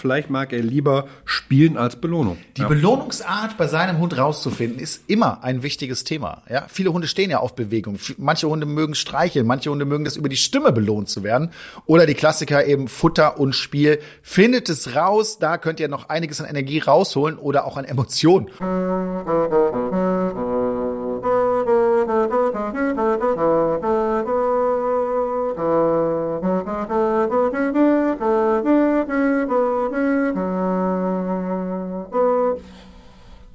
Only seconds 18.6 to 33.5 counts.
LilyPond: \new Staff \with { instrumentName = "bassoon" } { \time 4/4 \tempo 4 = 138 fis4. e8 dis8 b,8 fis4 | b,2 b4 ais4 | a8 b8 gis8 cis'8 a8 b8 e4 | a4 b2. |
e2 fis8 gis8 a4 | b8 cis'8 d'4 a4 d'4 | cis'4 b4 cis'4 fis4~ | fis2. b4 | }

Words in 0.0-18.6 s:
Vielleicht mag er lieber spielen als Belohnung. Die ja. Belohnungsart bei seinem Hund rauszufinden, ist immer ein wichtiges Thema. Ja, viele Hunde stehen ja auf Bewegung. Manche Hunde mögen streicheln, manche Hunde mögen das über die Stimme belohnt zu werden. Oder die Klassiker eben Futter und Spiel. Findet es raus, da könnt ihr noch einiges an Energie rausholen oder auch an Emotionen